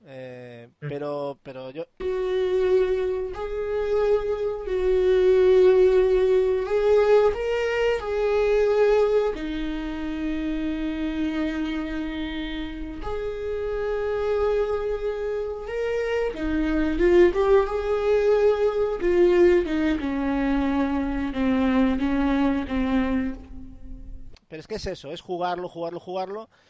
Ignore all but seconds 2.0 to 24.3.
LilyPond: \new Staff \with { instrumentName = "viola" } { \time 4/4 \tempo 4 = 90 fis'2 gis'2 | fis'2. gis'4 | ais'4 gis'2 dis'4~ | dis'1~ |
dis'8 gis'2.~ gis'8~ | gis'8 ais'4 dis'4 f'8 g'8 gis'8~ | gis'4. f'4 dis'8 cis'4~ | cis'4 c'4 cis'4 c'4 | }